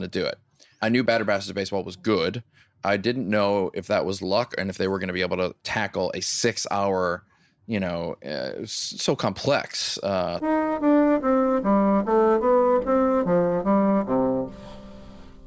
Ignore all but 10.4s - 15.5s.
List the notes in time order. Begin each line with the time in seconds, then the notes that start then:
10.40 D#4
10.80 D4
11.21 C4
11.63 G3
12.05 A3
12.39 B3
12.85 C4
13.24 F3
13.63 G3
14.05 C3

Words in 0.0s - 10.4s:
to do it. I knew Battered Bastards Baseball was good. I didn't know if that was luck and if they were going to be able to tackle a six hour, you know, uh, so complex uh,